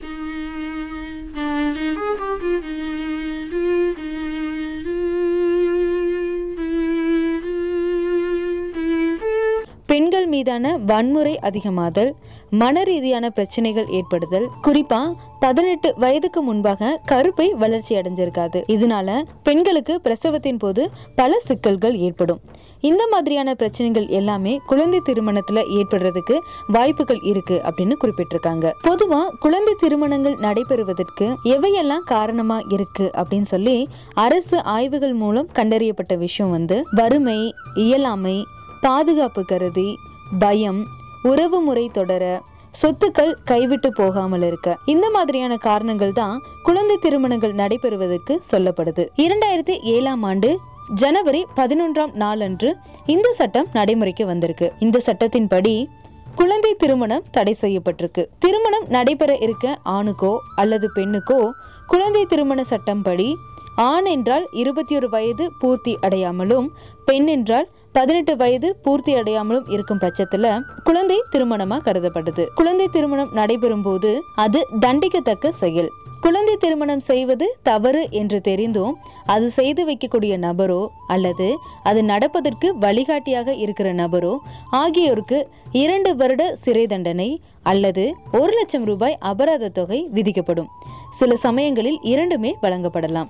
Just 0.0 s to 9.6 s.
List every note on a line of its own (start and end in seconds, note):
0.02 1.34 D#4
1.34 1.75 D4
1.75 1.96 D#4
1.96 2.18 G#4
2.18 2.40 G4
2.40 2.62 F4
2.62 3.49 D#4
3.51 3.95 F4
3.97 4.84 D#4
4.84 6.57 F4
6.57 7.42 E4
7.42 8.73 F4
8.74 9.18 E4
9.20 9.64 A4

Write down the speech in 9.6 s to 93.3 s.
பெண்கள் மீதான வன்முறை அதிகமாதல் மன ரீதியான பிரச்சனைகள் ஏற்படுதல். குறிப்பா பதினெட்டு வயதுக்கு முன்பாக கருப்பை வளர்ச்சி அடைஞ்சிருக்காது. இதனால பெண்களுக்கு பிரசவத்தின் போது பல சிக்கல்கள் ஏற்படும். இந்த மாதிரியான பிரச்சனைகள் எல்லாமே குழந்தை திருமணத்துல ஏற்படுறதுக்கு வாய்ப்புகள் இருக்கு அப்படின்னு குறிப்பிட்டிருக்காங்க. பொதுவா குழந்தை திருமணங்கள் நடைபெறுவதற்கு எவையெல்லாம் காரணமா இருக்கு அப்படின்னு சொல்லி அரசு ஆய்வுகள் மூலம் கண்டறியப்பட்ட விஷயம் வந்து வறுமை இயலாமை பாதுகாப்பு கருதி பயம் உறவு முறை தொடர சொத்துக்கள் கைவிட்டு போகாமல் இருக்க. இந்த மாதிரியான காரணங்கள் தான் குழந்தை திருமணங்கள் நடைபெறுவதற்கு சொல்லப்படுது. இரண்டாயிரத்தி ஏழாம் ஆண்டு ஜனவரி பதினொன்றாம் நாளன்று இந்த சட்டம் நடைமுறைக்கு வந்திருக்கு. இந்த சட்டத்தின்படி குழந்தை திருமணம் தடை செய்யப்பட்டிருக்கு. திருமணம் நடைபெற இருக்க ஆணுக்கோ அல்லது பெண்ணுக்கோ குழந்தை திருமண சட்டம் படி ஆண் என்றால் இருபத்தி ஒரு வயது பூர்த்தி அடையாமலும் பெண் என்றால் பதினெட்டு வயது பூர்த்தி அடையாமலும் இருக்கும் பட்சத்துல குழந்தை திருமணமா கருதப்படுது குழந்தை திருமணம் நடைபெறும் போது அது தண்டிக்கத்தக்க செயல். குழந்தை திருமணம் செய்வது தவறு என்று தெரிந்தும் அது செய்து வைக்கக்கூடிய நபரோ அல்லது அது நடப்பதற்கு வழிகாட்டியாக இருக்கிற நபரோ ஆகியோருக்கு இரண்டு வருட சிறை தண்டனை அல்லது ஒரு லட்சம் ரூபாய் அபராத தொகை விதிக்கப்படும். சில சமயங்களில் இரண்டுமே வழங்கப்படலாம்.